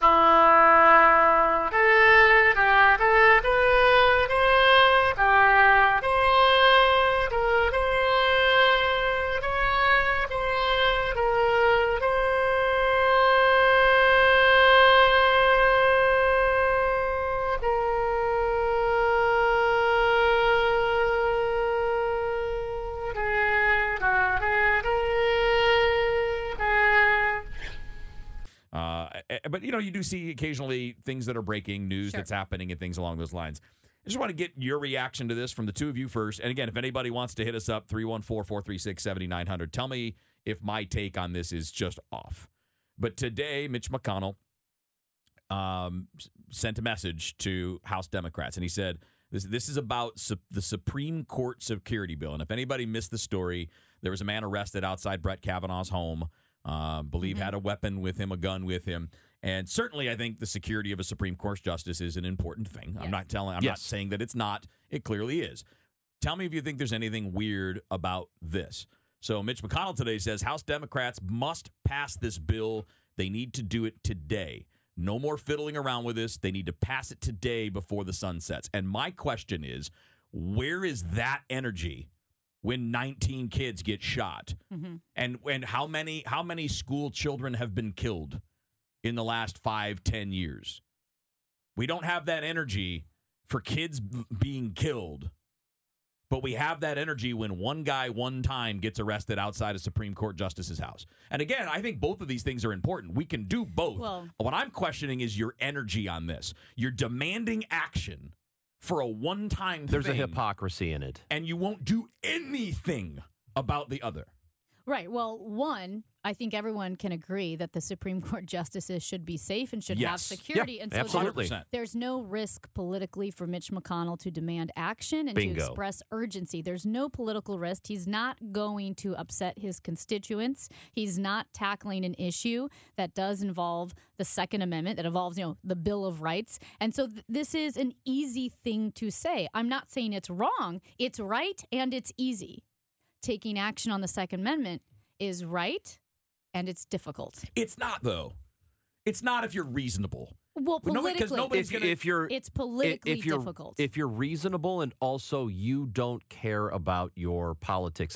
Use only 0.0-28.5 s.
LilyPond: \new Staff \with { instrumentName = "oboe" } { \time 4/4 \tempo 4 = 70 e'2 a'4 g'8 a'8 | b'4 c''4 g'4 c''4~ | c''8 ais'8 c''2 cis''4 | c''4 ais'4 c''2~ |
c''1~ | c''8 ais'2.~ ais'8~ | ais'2. gis'4 | fis'8 gis'8 ais'2 gis'4 | }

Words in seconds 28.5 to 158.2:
Uh, eh, but you know, you do see occasionally things that are breaking news Sure. that's happening and things along those lines. I just want to get your reaction to this from the two of you first. And again, if anybody wants to hit us up, 314 436 7900, tell me if my take on this is just off. But today, Mitch McConnell um, sent a message to House Democrats, and he said, this, this is about su- the Supreme Court security bill. And if anybody missed the story, there was a man arrested outside Brett Kavanaugh's home, uh, believe had a weapon with him, a gun with him. And certainly, I think the security of a Supreme Court justice is an important thing. I'm not telling, I'm not saying that it's not. It clearly is. Tell me if you think there's anything weird about this. So, Mitch McConnell today says House Democrats must pass this bill. They need to do it today. No more fiddling around with this. They need to pass it today before the sun sets. And my question is where is that energy when 19 kids get shot? Mm-hmm. And and how many how many school children have been killed in the last five, ten years? We don't have that energy for kids b- being killed. But we have that energy when one guy one time gets arrested outside a Supreme Court justice's house. And again, I think both of these things are important. We can do both. Well- what I'm questioning is your energy on this. You're demanding action for a one-time There's a hypocrisy in it. and you won't do anything about the other. Right. Well, one, I think everyone can agree that the Supreme Court justices should be safe and should have security. Yeah, and so absolutely. 100%. there's no risk politically for Mitch McConnell to demand action and Bingo. to express urgency. There's no political risk. He's not going to upset his constituents. He's not tackling an issue that does involve the Second Amendment, that involves, you know, the Bill of Rights. And so th- this is an easy thing to say. I'm not saying it's wrong. It's right and it's easy. Taking action on the Second Amendment is right and it's difficult. It's not though. It's not if you're reasonable. Well, No, because politically, nobody's If, gonna- if you're it's politically if you're, difficult. If you're reasonable and also you don't care about your politics.